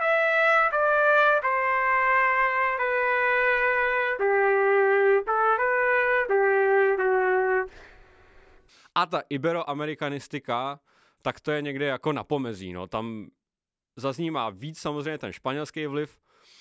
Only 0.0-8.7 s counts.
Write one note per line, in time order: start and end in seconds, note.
0.00 0.70 E5
0.71 1.41 D5
1.42 2.78 C5
2.78 4.18 B4
4.19 5.23 G4
5.27 5.58 A4
5.58 6.27 B4
6.29 6.98 G4
6.98 7.67 F#4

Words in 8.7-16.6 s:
A ta iberoamerikanistika, tak to je někde jako na pomezí, no, tam zaznívá víc samozřejmě ten španělský vliv,